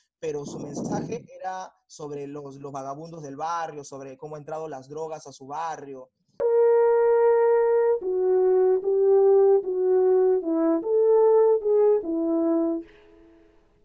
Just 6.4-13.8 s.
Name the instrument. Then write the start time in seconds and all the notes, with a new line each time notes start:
horn
6.40 A#4
8.01 F#4
8.83 G4
9.63 F#4
10.42 E4
10.82 A4
11.61 G#4
12.03 E4